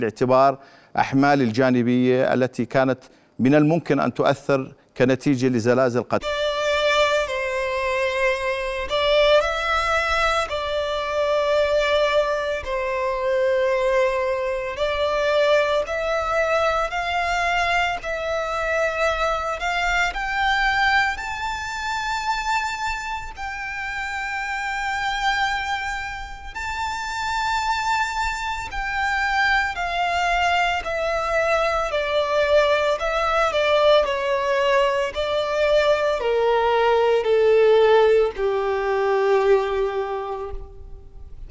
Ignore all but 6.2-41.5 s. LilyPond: \new Staff \with { instrumentName = "violin" } { \time 4/4 \tempo 4 = 56 d''4 c''4. d''8 e''4 | d''2 c''2 | d''4 e''4 f''4 e''4~ | e''8 f''8 g''4 a''2 |
g''2. a''4~ | a''4 g''4 f''4 e''4 | d''4 e''8 d''8 cis''4 d''4 | ais'4 a'4 g'2 | }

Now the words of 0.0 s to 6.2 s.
الاعتبار أحمال الجانبية التي كانت من الممكن أن تؤثر كنتيجة لزلازل قد